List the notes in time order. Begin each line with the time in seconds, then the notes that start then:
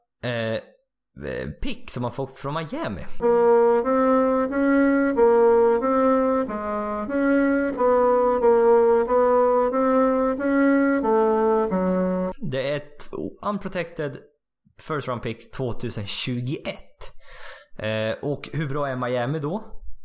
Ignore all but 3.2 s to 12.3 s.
3.20 A#3
3.83 C4
4.50 C#4
5.15 A#3
5.80 C4
6.47 G#3
7.07 C#4
7.76 B3
8.40 A#3
9.06 B3
9.70 C4
10.38 C#4
11.01 A3
11.70 F#3